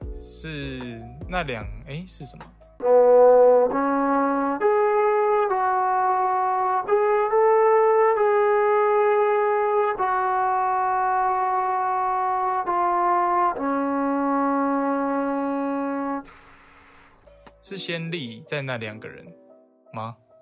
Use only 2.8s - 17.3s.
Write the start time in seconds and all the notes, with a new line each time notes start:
2.80 B3
3.71 C#4
4.60 G#4
5.49 F#4
6.87 G#4
7.30 A4
8.16 G#4
9.98 F#4
12.66 F4
13.56 C#4